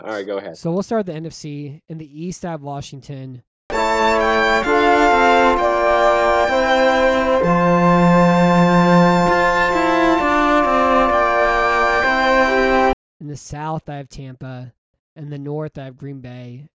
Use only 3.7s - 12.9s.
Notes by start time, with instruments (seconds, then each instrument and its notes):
3.70 cello A3, trombone E4, flute C#5, violin A5
4.20 violin G5
4.63 cello D4, trombone F4, flute A4, violin F5
5.11 cello C4
5.57 cello A#3, flute D5, violin G5
6.48 cello C4, trombone E4, flute C5
7.42 cello F3, trombone F4, violin A5
9.28 cello F4
9.72 cello E4
10.19 cello D4, flute D5
10.64 cello C4
11.09 cello A#3, violin G5
12.03 cello C4, trombone E4, flute C5
12.47 flute G4